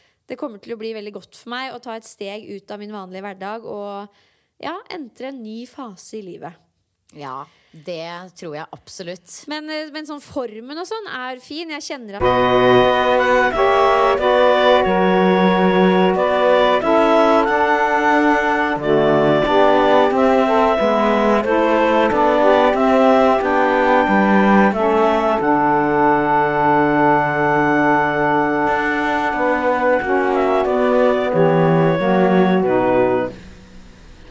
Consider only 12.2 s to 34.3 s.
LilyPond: <<
  \new Staff \with { instrumentName = "clarinet" } { \time 4/4 \tempo 4 = 91 dis''4. fis''8 e''4 d''4 | cis''2 d''4 e''4 | fis''2 d''2 | e''2 c''4 d''4 |
e''4 g''2 e''4 | fis''1~ | fis''2.~ fis''8 e''8 | d''4 cis''2 b'4 | }
  \new Staff \with { instrumentName = "saxophone" } { \time 4/4 b'2 cis''4 b'4 | ais'2 b'4 a'4~ | a'2 fis'4 g'4~ | g'8 a'8 b'4 a'4. g'8~ |
g'2 b'4 a'4~ | a'1~ | a'2 b'4 fis'4~ | fis'4 g'4 fis'2 | }
  \new Staff \with { instrumentName = "saxophone" } { \time 4/4 fis'2 g'4 fis'4~ | fis'2. e'4 | d'2 a4 d'4 | c'4 b4 e'4 d'4 |
c'4 d'2 cis'4 | d'1~ | d'2. cis'4 | b2 ais4 dis'4 | }
  \new Staff \with { instrumentName = "cello" } { \time 4/4 b,4 b4 ais4 b4 | fis2 b4 cis'4 | d'2 d4 b4 | c'4 gis4 a4 b4 |
c'4 b4 g4 a4 | d1~ | d4 d'4 b4 ais4 | b4 e4 fis4 b,4 | }
>>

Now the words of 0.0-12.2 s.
det kommer til å bli veldig godt for meg å ta et steg ut av min vanlige hverdag og ja, entre en ny fase i livet. Ja, det tror jeg absolutt. Men, eh, men, sånn formen og sånn er fin. Jeg kjenner